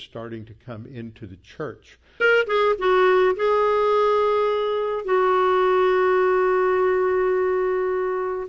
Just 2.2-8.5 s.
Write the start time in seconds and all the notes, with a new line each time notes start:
2.20 A#4
2.46 G#4
2.78 F#4
3.36 G#4
5.04 F#4